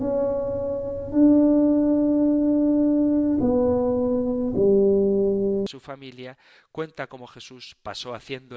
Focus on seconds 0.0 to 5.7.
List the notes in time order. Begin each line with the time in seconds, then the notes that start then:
0.00 C#4
1.12 D4
3.40 B3
4.55 G3